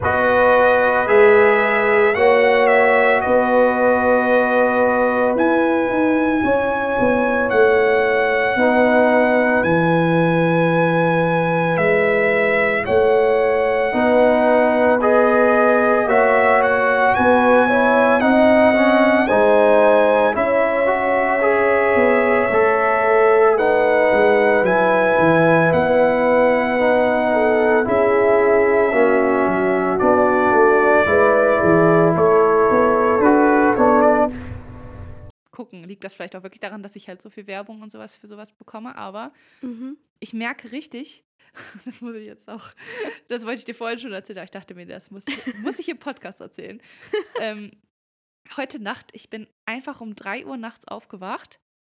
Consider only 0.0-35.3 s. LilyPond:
<<
  \new Staff \with { instrumentName = "trumpet" } { \time 4/4 \tempo 4 = 56 dis''4 e''4 fis''8 e''8 dis''4~ | dis''4 gis''2 fis''4~ | fis''4 gis''2 e''4 | fis''2 dis''4 e''8 fis''8 |
gis''4 fis''4 gis''4 e''4~ | e''2 fis''4 gis''4 | fis''2 e''2 | d''2 cis''4 b'8 cis''16 d''16 | }
  \new Staff \with { instrumentName = "horn" } { \time 4/4 b'2 cis''4 b'4~ | b'2 cis''2 | b'1 | cis''4 b'2 cis''4 |
b'8 cis''8 dis''4 c''4 cis''4~ | cis''2 b'2~ | b'4. a'8 gis'4 fis'4~ | fis'4 b'8 gis'8 a'2 | }
  \new Staff \with { instrumentName = "trombone" } { \time 4/4 fis'4 gis'4 fis'2~ | fis'4 e'2. | dis'4 e'2.~ | e'4 dis'4 gis'4 fis'4~ |
fis'8 e'8 dis'8 cis'8 dis'4 e'8 fis'8 | gis'4 a'4 dis'4 e'4~ | e'4 dis'4 e'4 cis'4 | d'4 e'2 fis'8 d'8 | }
  \new Staff \with { instrumentName = "tuba" } { \time 4/4 b4 gis4 ais4 b4~ | b4 e'8 dis'8 cis'8 b8 a4 | b4 e2 gis4 | a4 b2 ais4 |
b4 c'4 gis4 cis'4~ | cis'8 b8 a4. gis8 fis8 e8 | b2 cis'4 ais8 fis8 | b8 a8 gis8 e8 a8 b8 d'8 b8 | }
>>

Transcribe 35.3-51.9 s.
gucken, liegt das vielleicht auch wirklich daran, dass ich halt so viel Werbung und sowas für sowas bekomme. Aber mhm. ich merke richtig, das muss ich jetzt auch, das wollte ich dir vorhin schon erzählen, aber ich dachte mir, das muss ich, muss ich im Podcast erzählen. ähm, heute Nacht, ich bin einfach um 3 Uhr nachts aufgewacht